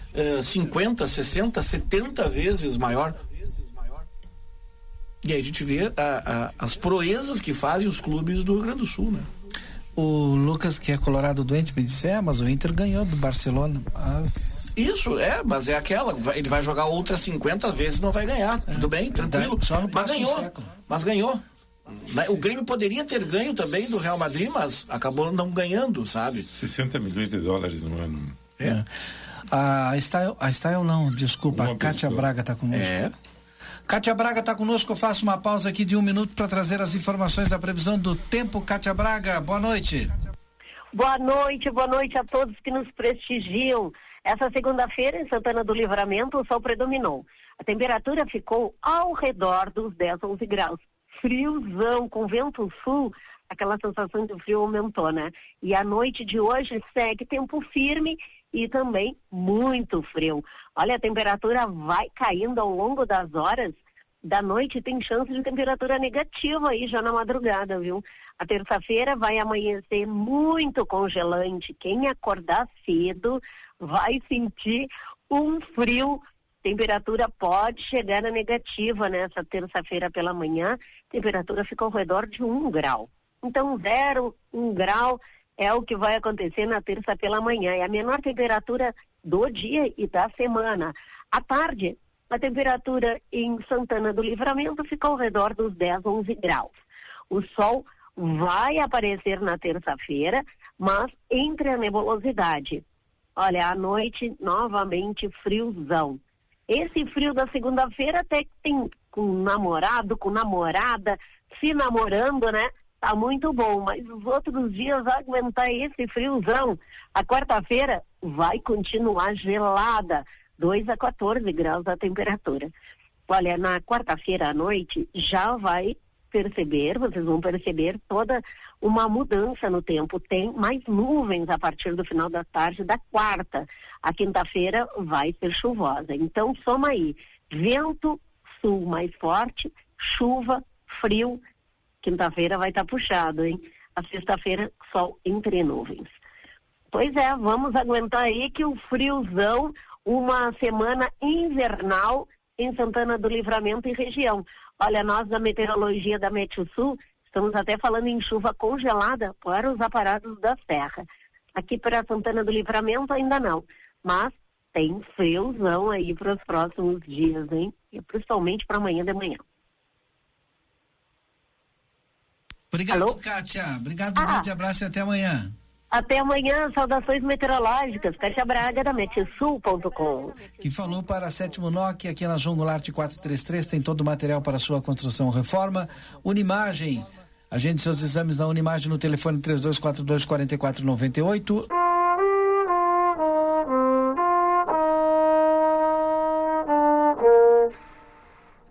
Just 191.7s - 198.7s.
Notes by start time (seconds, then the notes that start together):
191.70 F4
192.17 G4
192.67 F4
193.17 D#4
193.66 C4
194.15 F4
194.70 D#4
196.66 D4
197.20 A#3